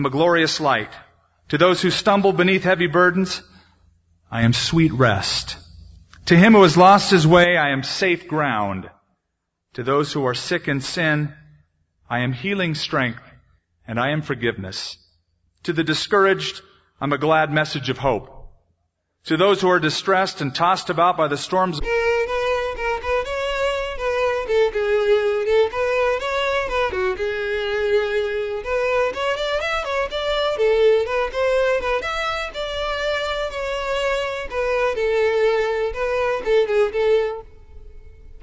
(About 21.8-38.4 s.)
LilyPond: \new Staff \with { instrumentName = "violin" } { \time 4/4 \tempo 4 = 123 ais'4 b'4 ais'8 b'8 cis''4~ | cis''8 b'4 a'8 gis'4. a'8 | b'4 cis''4 b'8 fis'8 gis'4~ | gis'2 b'4 cis''8 d''8 |
e''8 cis''8 d''4 a'4 b'8 c''8~ | c''8 b'8 e''4 d''2 | cis''2 b'4 a'4~ | a'4 b'4 a'8 gis'8 a'4 | }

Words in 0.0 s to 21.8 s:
a glorious light. To those who stumble beneath heavy burdens, I am sweet rest. To him who has lost his way, I am safe ground. To those who are sick in sin, I am healing strength and I am forgiveness. To the discouraged, I'm a glad message of hope. To those who are distressed and tossed about by the storms